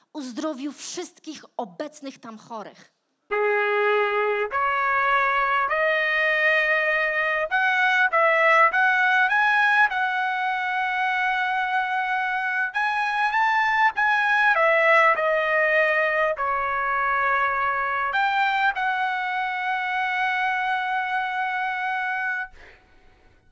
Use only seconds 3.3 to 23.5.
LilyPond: \new Staff \with { instrumentName = "trumpet" } { \time 4/4 \tempo 4 = 100 gis'2 cis''2 | dis''2. fis''4 | e''4 fis''4 gis''4 fis''4~ | fis''2.~ fis''8. gis''16~ |
gis''8. a''4 gis''4 e''4 dis''16~ | dis''4.~ dis''16 cis''2~ cis''16~ | cis''8. g''4 fis''2~ fis''16~ | fis''1 | }